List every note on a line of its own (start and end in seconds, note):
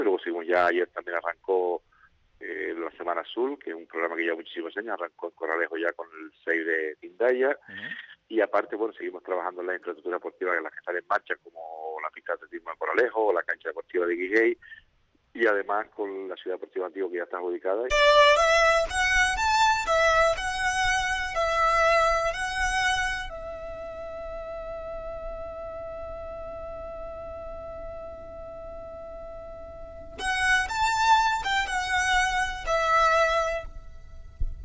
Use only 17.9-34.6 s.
17.90 18.36 D5
18.36 18.85 E5
18.90 19.36 F#5
19.36 19.86 A5
19.86 20.35 E5
20.37 21.34 F#5
21.34 22.33 E5
22.33 23.29 F#5
23.29 30.18 E5
30.18 30.68 F#5
30.69 31.42 A5
31.44 31.66 G5
31.66 32.65 F#5
32.66 33.64 E5